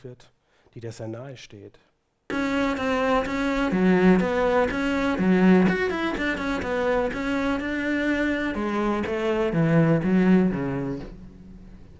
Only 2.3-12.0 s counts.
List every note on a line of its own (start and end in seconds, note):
2.30 2.77 C#4
2.77 3.25 C4
3.25 3.71 C#4
3.71 4.19 F#3
4.20 4.68 B3
4.70 5.18 C#4
5.18 5.66 F#3
5.68 5.90 F#4
5.90 6.14 E4
6.17 6.37 D4
6.37 6.61 C#4
6.62 7.11 B3
7.13 7.60 C#4
7.60 8.54 D4
8.54 9.03 G#3
9.06 9.53 A3
9.53 10.01 E3
10.03 10.51 F#3
10.51 10.99 C#3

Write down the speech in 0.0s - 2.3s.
wird, die dir sehr nahe steht?